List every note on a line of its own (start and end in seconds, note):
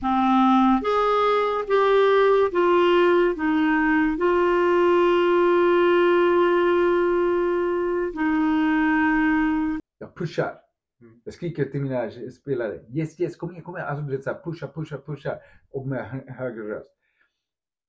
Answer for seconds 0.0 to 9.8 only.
0.02 0.81 C4
0.81 1.64 G#4
1.67 2.51 G4
2.52 3.35 F4
3.35 4.17 D#4
4.17 8.12 F4
8.12 9.79 D#4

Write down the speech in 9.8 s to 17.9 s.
Jag pushar. Mm. Jag skriker till mina spelare, yes yes kom igen, kom igen. Alltså du vet såhär, pusha, pusha, pusha. Och med hö- högre röst.